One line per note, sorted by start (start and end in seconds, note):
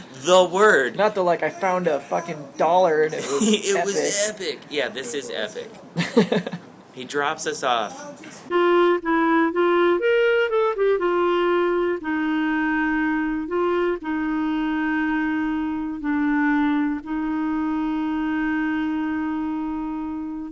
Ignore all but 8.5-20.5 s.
8.50 9.00 F4
9.02 9.52 E4
9.52 9.99 F4
9.99 10.49 A#4
10.49 10.74 A4
10.76 10.99 G4
10.99 11.99 F4
12.01 13.47 D#4
13.47 13.97 F4
14.01 16.00 D#4
16.00 17.00 D4
17.03 20.51 D#4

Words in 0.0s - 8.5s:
the word. Not the like I found a fucking dollar and it was it epic. was epic. Yeah, this is epic. He drops us off